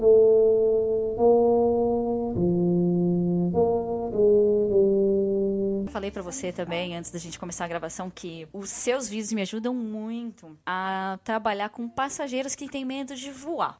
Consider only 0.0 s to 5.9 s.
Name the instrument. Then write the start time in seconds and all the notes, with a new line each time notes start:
tuba
0.00 A3
1.17 A#3
2.35 F3
3.53 A#3
4.12 G#3
4.70 G3